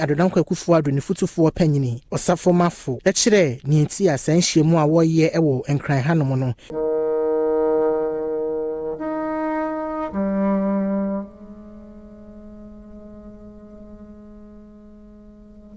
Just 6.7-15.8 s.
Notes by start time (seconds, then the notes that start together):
6.70 D#3
8.98 D#4
10.12 G3
11.24 G#3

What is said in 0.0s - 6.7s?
addo dankwa akufo-addo ne fotofoɔ panyini ɔsafo mafo ɛkyerɛ nea nti a saa nhyiamu a wɔreyɛ wɔ nkran hanom no